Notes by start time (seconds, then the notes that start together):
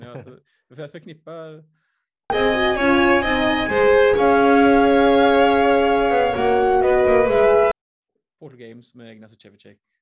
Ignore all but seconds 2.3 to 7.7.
2.30 C4 G#4 D#5 G#5
2.54 F#4
2.76 C#4 F4 C#5
3.22 C4 D#4 D#5
3.68 G#3 G#4 C5
4.14 C#4 C#5 F5
6.10 B3
6.35 A#3 F#4 F#5
6.81 B3 B4 D#5
7.06 A#3
7.26 G#3 G#4 E5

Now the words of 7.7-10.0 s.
Portal Games med Ignacy Cevicek.